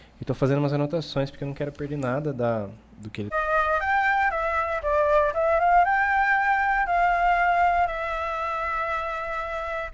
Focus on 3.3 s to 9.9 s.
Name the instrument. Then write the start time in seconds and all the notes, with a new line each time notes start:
flute
3.30 D#5
3.80 G5
4.30 E5
4.82 D5
5.34 E5
5.59 F5
5.84 G5
6.86 F5
7.87 E5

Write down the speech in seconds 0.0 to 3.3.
e tô fazendo umas anotações porque eu não quero perder nada da, do que ele